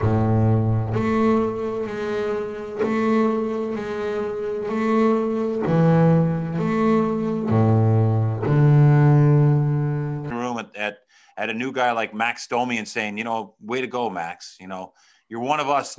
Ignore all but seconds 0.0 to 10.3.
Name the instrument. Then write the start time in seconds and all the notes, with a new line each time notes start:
double bass
0.01 A2
0.94 A3
1.87 G#3
2.83 A3
3.75 G#3
4.68 A3
5.66 E3
6.59 A3
7.49 A2
8.45 D3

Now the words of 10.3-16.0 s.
room at, at at a new guy like Max Domi and saying, you know, way to go, Max. You know, you're one of us